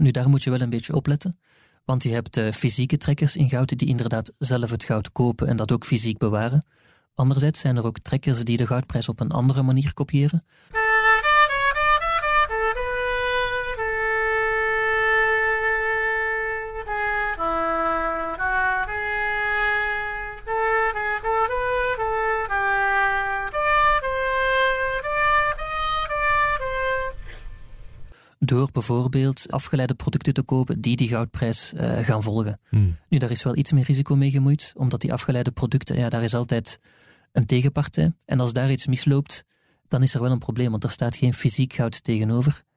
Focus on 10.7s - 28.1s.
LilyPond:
\new Staff \with { instrumentName = "oboe" } { \time 4/4 \tempo 4 = 117 a'4 d''8 cis''8 d''8 e''8 d''8 a'8 | b'2 a'2~ | a'1 | gis'4 e'2 fis'4 |
gis'2. a'4 | gis'8 a'8 b'4 a'4 g'4~ | g'4 d''4 c''2 | d''4 dis''4 d''4 c''4 | }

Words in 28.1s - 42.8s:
Door bijvoorbeeld afgeleide producten te kopen die die goudprijs uh, gaan volgen. Hmm. Nu, daar is wel iets meer risico mee gemoeid, omdat die afgeleide producten, ja, daar is altijd een tegenpartij. En als daar iets misloopt, dan is er wel een probleem, want er staat geen fysiek goud tegenover.